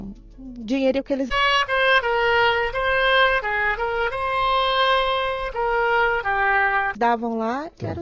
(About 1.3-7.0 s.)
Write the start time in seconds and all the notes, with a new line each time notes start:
1.30 C#5
1.68 C5
2.02 A#4
2.73 C5
3.42 G#4
3.77 A#4
4.10 C5
5.54 A#4
6.23 G4